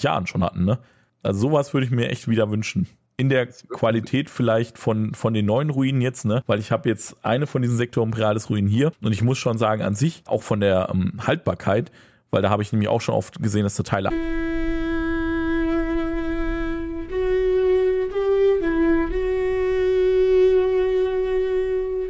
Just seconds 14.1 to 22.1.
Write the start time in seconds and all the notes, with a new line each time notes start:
14.10 E4
17.10 F#4
18.10 G4
18.60 E4
19.10 F#4